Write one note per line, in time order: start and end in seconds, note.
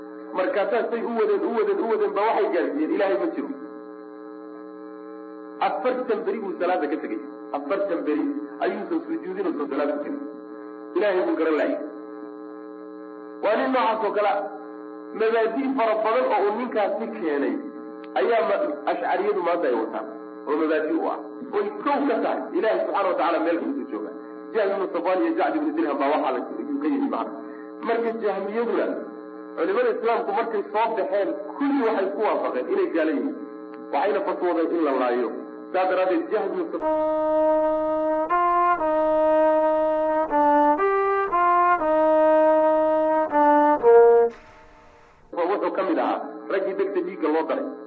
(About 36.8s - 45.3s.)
36.80 38.29 D#4
38.29 38.78 F4
38.78 40.28 D#4
40.29 40.77 D4
40.77 41.27 G4
41.31 41.79 F4
41.79 43.29 D#4
43.29 43.79 D4
43.80 44.30 A#3